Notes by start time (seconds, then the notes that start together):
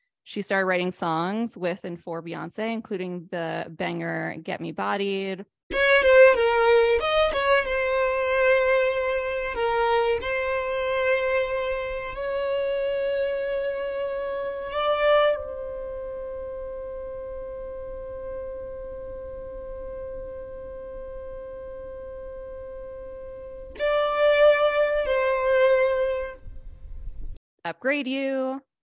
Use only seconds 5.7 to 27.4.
5.72 C#5
6.02 C5
6.34 A#4
6.99 D#5
7.32 C#5
7.65 C5
9.54 A#4
10.21 C5
12.15 C#5
14.71 D5
15.36 C5
23.79 D5
25.05 C5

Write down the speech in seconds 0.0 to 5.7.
She started writing songs with and for Beyonce, including the banger "Get Me Bodied,"